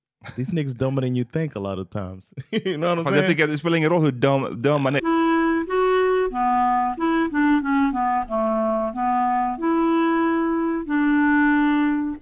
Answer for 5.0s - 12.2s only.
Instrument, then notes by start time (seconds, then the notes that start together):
clarinet
5.00 E4
5.66 F#4
6.30 B3
6.97 E4
7.30 D4
7.61 C#4
7.91 B3
8.27 A3
8.92 B3
9.58 E4
10.85 D4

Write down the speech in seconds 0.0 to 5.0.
these niggas dumber than you think a lot of times. you know what I'm saying? det spelar ingen roll hur dum, dum man är.